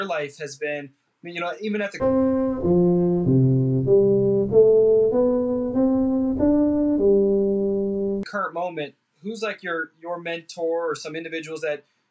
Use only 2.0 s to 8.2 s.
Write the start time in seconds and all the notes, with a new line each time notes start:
2.00 C4
2.63 F3
3.25 C3
3.86 G3
4.51 A3
5.11 B3
5.74 C4
6.39 D4
6.98 G3